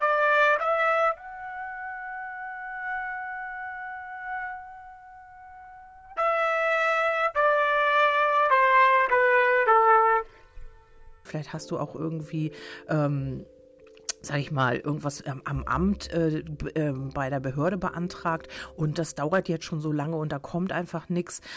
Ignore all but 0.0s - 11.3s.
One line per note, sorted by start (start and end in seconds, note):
0.00 0.58 D5
0.59 1.15 E5
1.15 6.17 F#5
6.17 7.32 E5
7.34 8.50 D5
8.50 9.08 C5
9.09 9.66 B4
9.66 10.24 A4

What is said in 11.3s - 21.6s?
Vielleicht hast du auch irgendwie ähm, sag ich mal, irgendwas ähm, am Amt äh, äh, bei der Behörde beantragt. Und das dauert jetzt schon so lange und da kommt einfach nichts